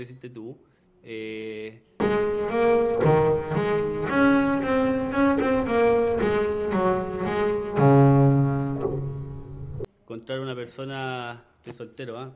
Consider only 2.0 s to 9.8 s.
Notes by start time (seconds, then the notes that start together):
2.00 G#3
2.49 A#3
3.04 D#3
3.55 G#3
4.09 C#4
4.62 C4
5.12 C#4
5.40 C4
5.67 A#3
6.21 G#3
6.72 F#3
7.25 G#3
7.78 C#3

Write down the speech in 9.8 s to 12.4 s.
encontrar una persona, estoy soltero, ¿ah?